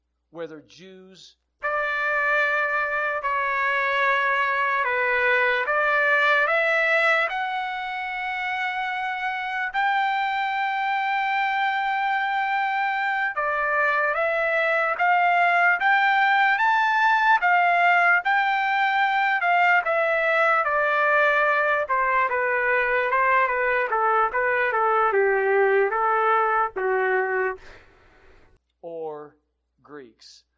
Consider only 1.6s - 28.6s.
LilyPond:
\new Staff \with { instrumentName = "trumpet" } { \time 4/4 \tempo 4 = 74 d''2 cis''2 | b'4 d''4 e''4 fis''4~ | fis''2 g''2~ | g''2~ g''8 d''4 e''8~ |
e''8 f''4 g''4 a''4 f''8~ | f''8 g''4. f''8 e''4 d''8~ | d''4 c''8 b'4 c''8 b'8 a'8 | b'8 a'8 g'4 a'4 fis'4 | }